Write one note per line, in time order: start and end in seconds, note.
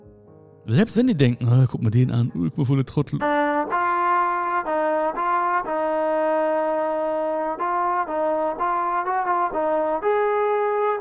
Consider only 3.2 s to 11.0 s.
3.20 3.67 D4
3.71 4.65 F4
4.65 5.14 D#4
5.15 5.64 F4
5.65 7.58 D#4
7.58 8.07 F4
8.07 8.56 D#4
8.59 9.05 F4
9.05 9.26 F#4
9.26 9.50 F4
9.53 10.02 D#4
10.02 10.99 G#4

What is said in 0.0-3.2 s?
Selbst wenn die denken, oh, guck mal den an, oh, guck mal voll der Trottel,